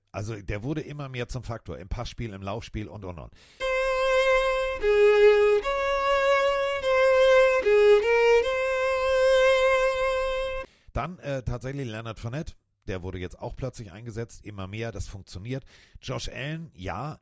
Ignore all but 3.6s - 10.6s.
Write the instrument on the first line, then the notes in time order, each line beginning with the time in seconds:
violin
3.60 C5
4.81 G#4
5.62 C#5
6.82 C5
7.63 G#4
8.02 A#4
8.42 C5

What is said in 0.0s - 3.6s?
Also der wurde immer mehr zum Faktor im Passspiel, im Laufspiel und und und.